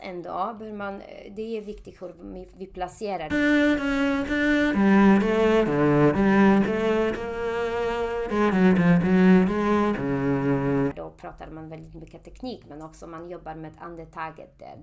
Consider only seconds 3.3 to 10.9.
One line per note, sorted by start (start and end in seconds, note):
3.30 3.78 D4
3.78 4.25 C#4
4.28 4.74 D4
4.74 5.21 G3
5.21 5.66 A3
5.66 6.14 D3
6.14 6.62 G3
6.66 7.13 A3
7.14 8.29 A#3
8.29 8.52 G#3
8.52 8.76 F#3
8.77 9.01 F3
9.03 9.47 F#3
9.47 9.95 G#3
9.96 10.91 C#3